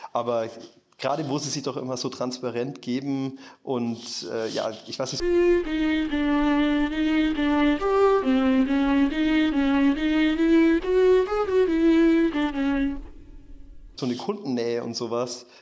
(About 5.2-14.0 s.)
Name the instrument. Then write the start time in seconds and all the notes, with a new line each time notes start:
viola
5.20 F4
5.65 D#4
6.10 D4
6.90 D#4
7.35 D4
7.79 G4
8.22 C4
8.66 C#4
9.11 D#4
9.52 C#4
9.95 D#4
10.36 E4
10.83 F#4
11.26 G#4
11.47 F#4
11.66 E4
12.32 D4
12.53 C#4